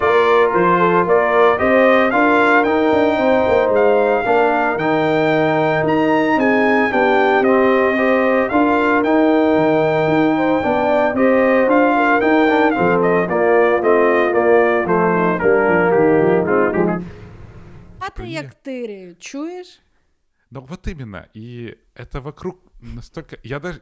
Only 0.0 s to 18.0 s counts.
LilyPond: <<
  \new Staff \with { instrumentName = "trumpet" } { \time 4/4 \tempo 4 = 113 d''4 c''4 d''4 dis''4 | f''4 g''2 f''4~ | f''4 g''2 ais''4 | gis''4 g''4 dis''2 |
f''4 g''2.~ | g''4 dis''4 f''4 g''4 | f''8 dis''8 d''4 dis''4 d''4 | c''4 ais'4 g'4 f'8 g'16 gis'16 | }
  \new Staff \with { instrumentName = "horn" } { \time 4/4 ais'4. a'8 ais'4 c''4 | ais'2 c''2 | ais'1 | gis'4 g'2 c''4 |
ais'2.~ ais'8 c''8 | d''4 c''4. ais'4. | a'4 f'2.~ | f'8 dis'8 d'4 dis'2 | }
  \new Staff \with { instrumentName = "trombone" } { \time 4/4 f'2. g'4 | f'4 dis'2. | d'4 dis'2.~ | dis'4 d'4 c'4 g'4 |
f'4 dis'2. | d'4 g'4 f'4 dis'8 d'8 | c'4 ais4 c'4 ais4 | a4 ais2 c'8 gis8 | }
  \new Staff \with { instrumentName = "tuba" } { \time 4/4 ais4 f4 ais4 c'4 | d'4 dis'8 d'8 c'8 ais8 gis4 | ais4 dis2 dis'4 | c'4 b4 c'2 |
d'4 dis'4 dis4 dis'4 | b4 c'4 d'4 dis'4 | f4 ais4 a4 ais4 | f4 g8 f8 dis8 f8 gis8 f8 | }
>>